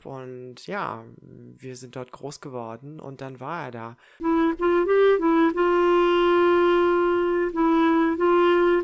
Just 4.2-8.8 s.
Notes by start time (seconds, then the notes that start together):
4.20 E4
4.59 F4
4.85 G4
5.18 E4
5.54 F4
7.52 E4
8.17 F4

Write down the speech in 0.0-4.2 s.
Und ja, wir sind dort groß geworden. Und dann war er da